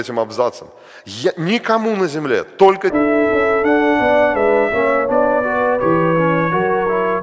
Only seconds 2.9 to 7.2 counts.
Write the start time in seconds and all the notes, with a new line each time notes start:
2.90 D4 E4 A4 E5
3.31 C#4
3.62 D4 F#5
3.99 B3 D5
4.33 G#3 B4 E5
4.70 A#3 C#4 C#5
5.06 B3 D4 D5
5.43 F#4 B4
5.79 E3 G4 C#5
6.18 C#4
6.50 F#3 F#4 A#4
6.88 E4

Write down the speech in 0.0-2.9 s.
этим абзацем. Я, никому на земле, только